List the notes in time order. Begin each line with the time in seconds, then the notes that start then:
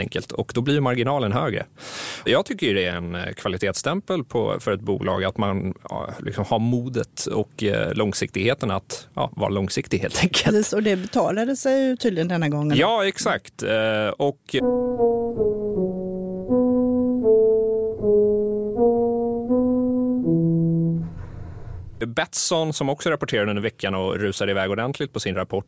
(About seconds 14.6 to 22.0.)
14.60 B3
14.96 A#3
15.36 G#3
15.75 F#3
16.48 B3
17.22 A3
18.01 G#3
18.76 A#3
19.48 B3
20.23 E3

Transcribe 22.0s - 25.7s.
Betsson som också rapporterade under veckan och rusade iväg ordentligt på sin rapport